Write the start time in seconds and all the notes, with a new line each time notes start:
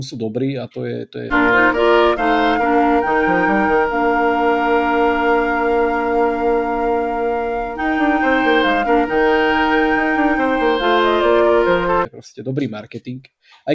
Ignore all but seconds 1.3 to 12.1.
1.30 A#2 D4 F4 A#4
1.52 D#4 C5
1.71 A#3 F4 A#4 D5
2.16 A3 D#4 C5 F5
2.59 A#3 D4 A#4
3.01 D#3 D#4 G5
3.26 F3
3.47 G3
3.67 D#3
3.88 A#3 D4 F5
7.76 D#4 G5
7.98 D4
8.21 C4 C5
8.43 A#3
8.62 G#3 F5
8.85 A#3 D4 A#4
9.07 D#3 D#4 G5
9.95 D#4
10.15 D4
10.36 C4 C5
10.59 A#3
10.79 A3 F4 F5
11.02 D#5
11.20 A#3 D5
11.44 A#4
11.65 F3 C5
11.87 A4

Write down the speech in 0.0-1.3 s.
sú dobrí a to je, to je